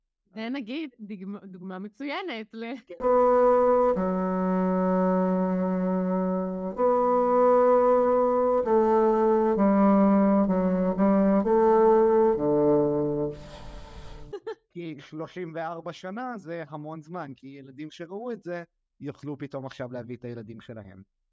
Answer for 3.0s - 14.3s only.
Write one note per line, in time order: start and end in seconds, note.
3.00 3.94 B3
3.95 6.75 F#3
6.75 8.63 B3
8.64 9.55 A3
9.55 10.47 G3
10.47 10.94 F#3
10.96 11.43 G3
11.43 12.36 A3
12.36 13.30 D3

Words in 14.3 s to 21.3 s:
כי 34 שנה זה המון זמן, כי ילדים שראו את זה יוכלו פתאום עכשיו להביא את הילדים שלהם.